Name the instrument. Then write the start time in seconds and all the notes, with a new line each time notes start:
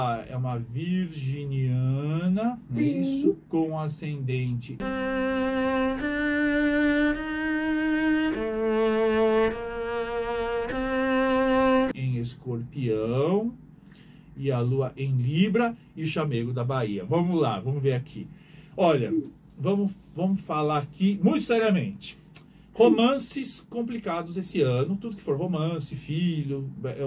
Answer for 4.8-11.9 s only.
cello
4.80 C4
6.00 D4
7.14 D#4
8.35 A3
9.51 A#3
10.71 C4